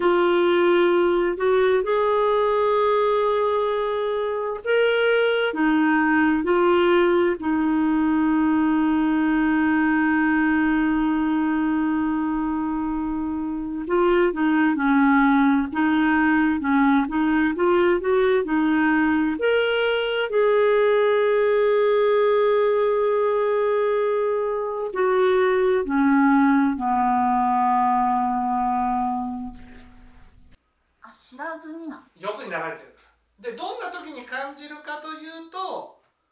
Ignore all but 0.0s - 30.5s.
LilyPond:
\new Staff \with { instrumentName = "clarinet" } { \time 4/4 \tempo 4 = 65 f'4. fis'8 gis'2~ | gis'4 ais'4 dis'4 f'4 | dis'1~ | dis'2. f'8 dis'8 |
cis'4 dis'4 cis'8 dis'8 f'8 fis'8 | dis'4 ais'4 gis'2~ | gis'2. fis'4 | cis'4 b2. | }